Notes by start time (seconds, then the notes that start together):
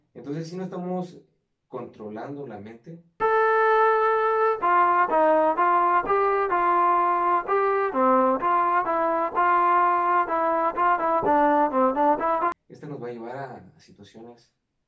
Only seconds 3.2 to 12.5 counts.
3.20 A4
4.61 F4
5.10 D#4
5.56 F4
6.06 G4
6.50 F4
7.47 G4
7.92 C4
8.40 F4
8.85 E4
9.35 F4
10.27 E4
10.75 F4
10.99 E4
11.25 D4
11.70 C4
11.94 D4
12.19 E4
12.41 F4